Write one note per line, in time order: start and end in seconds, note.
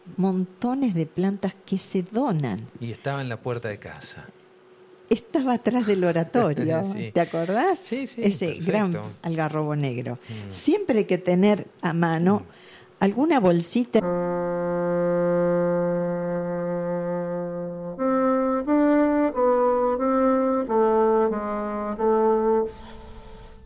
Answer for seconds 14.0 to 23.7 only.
14.00 17.97 F3
17.97 18.64 C4
18.65 19.32 D4
19.33 19.98 B3
19.98 20.64 C4
20.68 21.29 A3
21.29 21.96 G#3
21.97 22.64 A3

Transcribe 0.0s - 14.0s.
montones de plantas que se donan. y estaba en la puerta de casa Estaba atrás del oratorio, Sí. ¿te acordás? Sí, sí, Ese perfecto. gran algarrobo negro. Mm. Siempre hay que tener a mano alguna bolsita